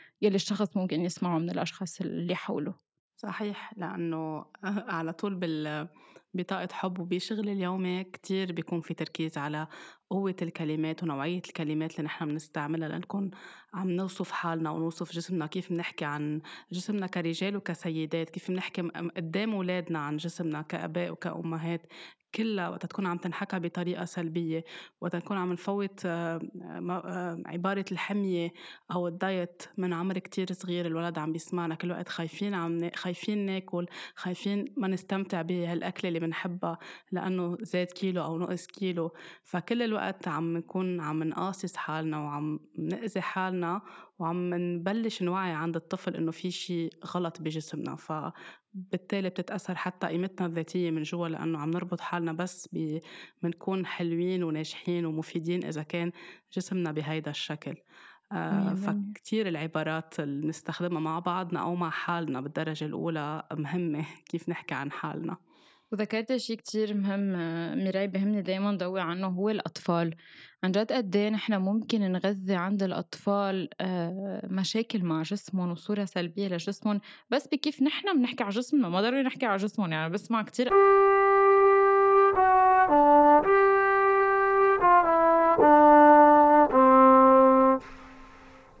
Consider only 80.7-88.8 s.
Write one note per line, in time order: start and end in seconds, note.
80.70 82.34 G4
82.35 82.88 F#4
82.88 83.43 D4
83.43 84.79 G4
84.81 85.04 F4
85.04 85.59 E4
85.60 86.70 D4
86.71 87.80 C4